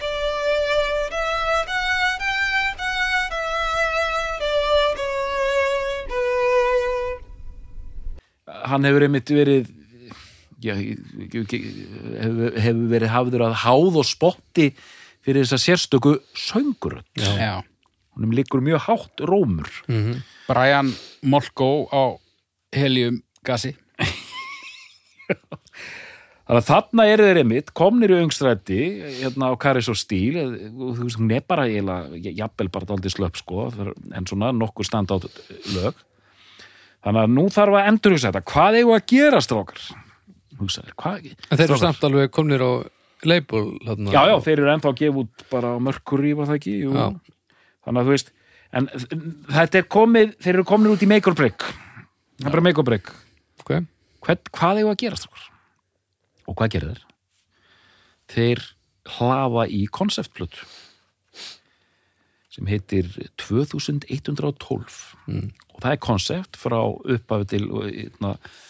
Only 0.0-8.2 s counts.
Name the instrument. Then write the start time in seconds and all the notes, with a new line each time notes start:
violin
0.00 D5
1.10 E5
1.67 F#5
2.19 G5
2.78 F#5
3.30 E5
4.40 D5
4.96 C#5
6.09 B4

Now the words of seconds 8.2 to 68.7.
Hann hefur einmitt verið hefur, hefur verið hafður að háð og spotti fyrir þess að sérstöku söngur honum liggur mjög hátt rómur. Mhm. Brian Molko á helium gasi Þannig að þarna eru þeir einmitt, komnir í öngstræti hérna á Karis og Stíl. Og þú veist, hún er bara eiginlega, jafnvel bara daldið slöpp sko, en svona nokkur standa á lög. Þannig að nú þarf að endur hugsa þetta, hvað eigum að gera strókar? Hugsaður, hvað? En þeir eru samt alveg komnir á label þarna. Já, já, þeir eru ennþá að gefa út bara á Mercury, var það ekki? Þannig að þú veist, en þetta er komið, þeir eru komnir út í make or break. Það er bara make or break. Ok, Hvern, hvað við að gera strókar? Og hvað gerir þeir? Þeir hlafa í konceptplötu sem heitir 2112 Mm. og það er koncept frá upphafi til og, hérna,